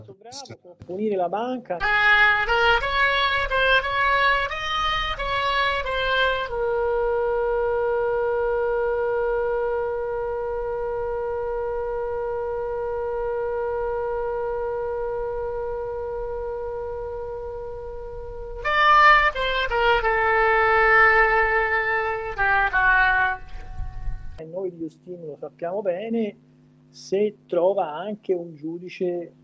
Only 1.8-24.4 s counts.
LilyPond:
\new Staff \with { instrumentName = "oboe" } { \time 4/4 \tempo 4 = 89 gis'4 ais'8 cis''4 c''8 cis''4 | dis''4 cis''4 c''4 ais'4~ | ais'1~ | ais'1~ |
ais'1~ | ais'1~ | ais'4 d''4 c''8 ais'8 a'4~ | a'2~ a'8 g'8 fis'4 | }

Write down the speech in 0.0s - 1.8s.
Bravo, può punire la banca